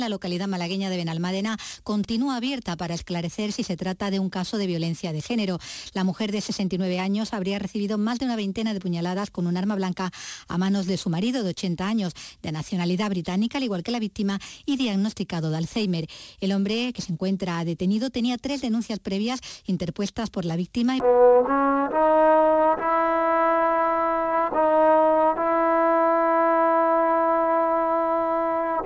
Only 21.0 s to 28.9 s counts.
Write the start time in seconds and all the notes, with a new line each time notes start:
21.00 B3
21.47 C#4
21.91 D#4
22.77 E4
24.53 D#4
25.36 E4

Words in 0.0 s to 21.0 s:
la localidad malagueña de Benalmádena continúa abierta para esclarecer si se trata de un caso de violencia de género. La mujer de 69 años habría recibido más de una veintena de puñaladas con un arma blanca a manos de su marido de 80 años, de nacionalidad británica, al igual que la víctima, y diagnosticado de Alzheimer. El hombre que se encuentra detenido tenía tres denuncias previas interpuestas por la víctima y